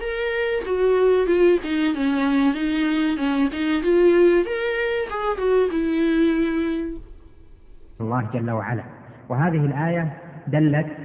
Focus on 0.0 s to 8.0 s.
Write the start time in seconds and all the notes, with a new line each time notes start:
0.00 A#4
0.65 F#4
1.26 F4
1.63 D#4
1.94 C#4
2.54 D#4
3.17 C#4
3.52 D#4
3.82 F4
4.45 A#4
5.09 G#4
5.37 F#4
5.70 E4